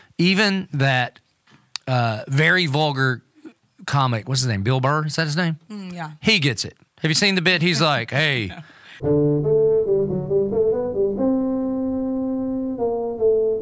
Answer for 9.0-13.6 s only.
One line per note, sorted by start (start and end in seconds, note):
9.02 9.42 D3
9.42 9.86 A3
9.86 10.07 G3
10.09 10.28 F#3
10.28 10.50 G3
10.51 10.72 A3
10.72 10.94 B3
10.94 11.15 G3
11.17 12.78 C4
12.78 13.18 A#3
13.18 13.61 A3